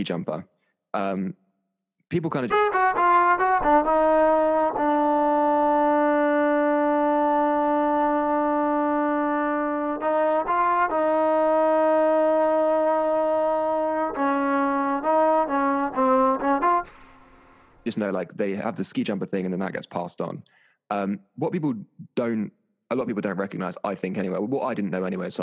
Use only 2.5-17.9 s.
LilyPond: \new Staff \with { instrumentName = "trombone" } { \time 4/4 \tempo 4 = 134 gis'8 fis'8 f'4 fis'8 d'8 dis'4~ | dis'4 d'2.~ | d'1~ | d'1~ |
d'8. dis'4 f'4 dis'4~ dis'16~ | dis'1~ | dis'2 cis'2 | dis'4 cis'4 c'4 cis'8 f'8 | }